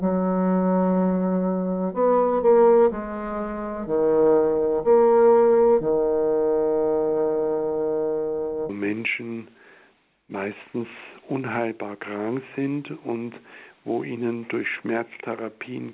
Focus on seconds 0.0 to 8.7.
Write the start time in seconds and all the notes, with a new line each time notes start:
0.00 F#3
1.93 B3
2.41 A#3
2.90 G#3
3.86 D#3
4.83 A#3
5.79 D#3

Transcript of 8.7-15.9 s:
Menschen meistens unheilbar krank sind und wo ihnen durch Schmerztherapien